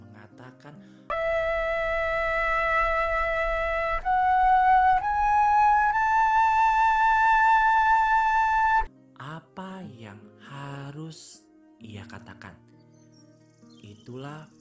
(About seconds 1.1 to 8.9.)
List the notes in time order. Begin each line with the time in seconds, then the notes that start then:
1.10 E5
4.03 F#5
5.01 G#5
5.92 A5